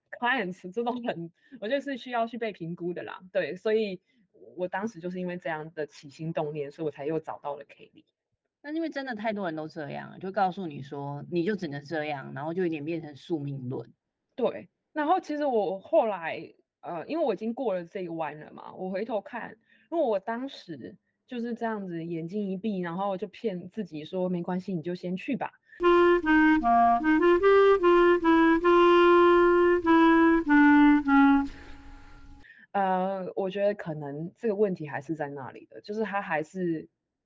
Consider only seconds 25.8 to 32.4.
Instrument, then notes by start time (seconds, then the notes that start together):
clarinet
25.80 F4
26.22 D#4
26.60 A#3
27.00 D#4
27.19 F4
27.39 G4
27.79 F4
28.20 E4
28.61 F4
29.82 E4
30.45 D4
31.03 C#4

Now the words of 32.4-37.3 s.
呃，我觉得可能这个问题还是在那里的，就是他还是